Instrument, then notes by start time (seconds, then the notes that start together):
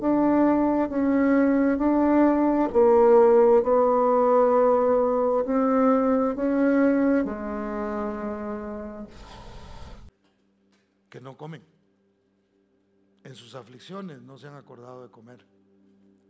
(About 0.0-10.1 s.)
bassoon
0.00 D4
0.89 C#4
1.78 D4
2.72 A#3
3.62 B3
5.45 C4
6.35 C#4
7.24 G#3